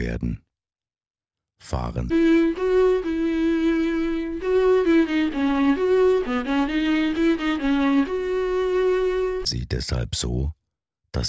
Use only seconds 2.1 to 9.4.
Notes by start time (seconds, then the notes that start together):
2.10 E4
2.57 F#4
3.03 E4
4.41 F#4
4.85 E4
5.06 D#4
5.33 C#4
5.76 F#4
6.26 B3
6.45 C#4
6.67 D#4
7.16 E4
7.38 D#4
7.59 C#4
8.06 F#4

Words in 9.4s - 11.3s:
Sie deshalb so, dass